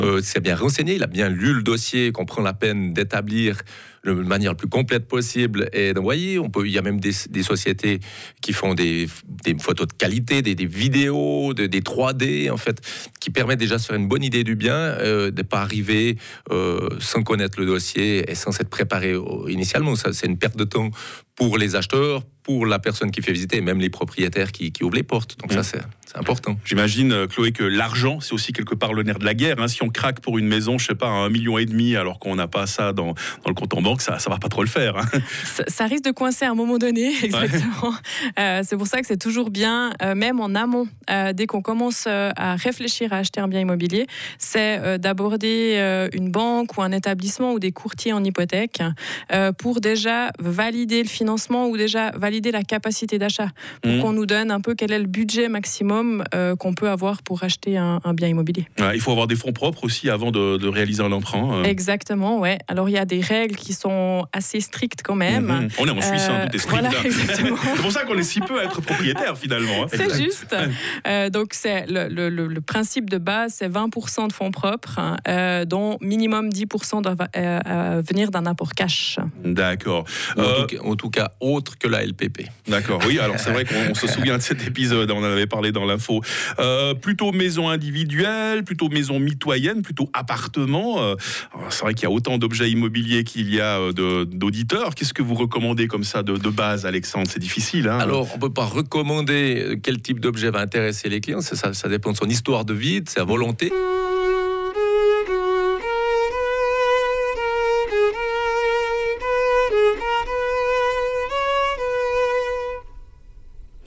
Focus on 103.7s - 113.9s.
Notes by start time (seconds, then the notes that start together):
103.70 F#4
104.73 G#4
105.27 F#4
105.81 A#4
106.31 B4
107.35 A#4
107.90 G#4
108.13 A#4
109.20 B4
109.70 G#4
109.99 A#4
110.25 B4
111.29 C#5
111.77 B4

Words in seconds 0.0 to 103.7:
euh, c'est bien renseigné, il a bien lu le dossier, qu'on prend la peine d'établir de manière la plus complète possible et d'envoyer. On peut, il y a même des, sociétés qui font des, des photos de qualité, des, vidéos, de- des 3D en fait, qui permettent déjà de se faire une bonne idée du bien, euh, de pas arriver euh, sans connaître le dossier et sans s'être préparé initialement. C'est une perte de temps pour les acheteurs, pour la personne qui fait visiter, et même les propriétaires qui, qui ouvrent les portes. Donc Mm. ça, c'est c'est important. J'imagine, euh, Chloé, que l'argent, c'est aussi quelque part le nerf de la guerre. hein. Si on craque pour une maison, je sais pas, un million et demi, alors qu'on n'a pas ça dans, dans le compte en banque, ça, ça va pas trop le faire. hein. Ça, ça risque de coincer à un moment donné, exactement. Euh, c'est pour ça que c'est toujours bien, euh, même en amont, euh, dès qu'on commence à réfléchir à acheter un bien immobilier, c'est euh, d'aborder euh, une banque ou un établissement ou des courtiers en hypothèque euh, pour déjà valider le financement ou déjà valider la capacité d'achat, pour Mhm. qu'on nous donne un peu quel est le budget maximum euh, qu'on peut avoir pour acheter un, un bien immobilier. Ouais, il faut avoir des fonds propres aussi avant de, de réaliser un emprunt. euh. Exactement, ouais. Alors il y a des règles qui sont assez strictes quand même. Mhm. On est en Suisse, hein, Euh, tout est strict. voilà, c'est pour ça qu'on est si peu à être propriétaire finalement. hein. C'est juste. Euh, donc, c'est le, le- le- le principe de base, c'est 20% de fonds propres, hein, euh, dont minimum 10% doivent venir d'un apport cash. D'accord. En, Euh, tout cas, en tout cas, autre que la D'accord, oui, alors c'est vrai qu'on on se souvient de cet épisode, on en avait parlé dans l'info. Euh, plutôt maison individuelle, plutôt maison mitoyenne, plutôt appartement. Euh, c'est vrai qu'il y a autant d'objets immobiliers qu'il y a euh, d'auditeurs. Qu'est-ce que vous recommandez comme ça de, de base, Alexandre? C'est difficile. Hein Alors, on ne peut pas recommander quel type d'objet va intéresser les clients. Ça, ça, ça dépend de son histoire de vie, de sa volonté.